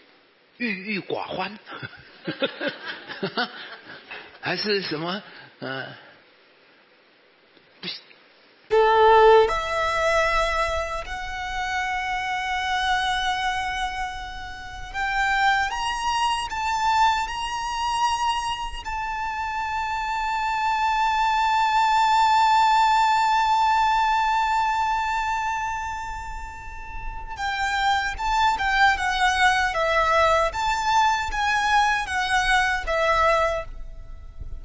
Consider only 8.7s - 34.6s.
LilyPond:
\new Staff \with { instrumentName = "violin" } { \time 4/4 \tempo 4 = 77 a'4 e''2 fis''4~ | fis''1 | g''4 ais''4 a''4 ais''4~ | ais''4 a''2.~ |
a''1~ | a''1 | g''4 a''8 g''8 fis''4 e''4 | a''4 gis''4 fis''4 e''4 | }